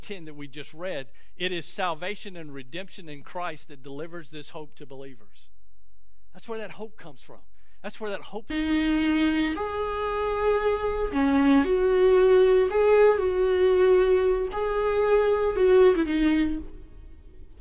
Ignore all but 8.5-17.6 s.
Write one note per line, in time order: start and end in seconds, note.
8.50 9.54 D#4
9.55 11.12 G#4
11.12 11.64 C#4
11.64 12.69 F#4
12.70 13.18 G#4
13.18 14.48 F#4
14.52 15.56 G#4
15.56 15.95 F#4
15.95 16.06 E4
16.06 16.58 D#4